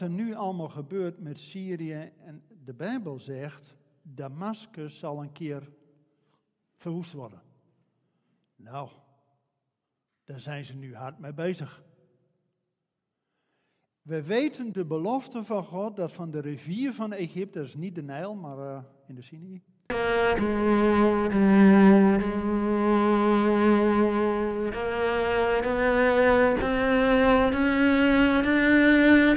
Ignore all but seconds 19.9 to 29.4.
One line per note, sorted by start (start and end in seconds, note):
19.90 20.36 A#3
20.38 21.30 G#3
21.30 22.19 G3
22.19 24.72 G#3
24.72 25.64 A#3
25.64 26.56 B3
26.61 27.52 C4
27.52 28.44 C#4
28.44 29.36 D4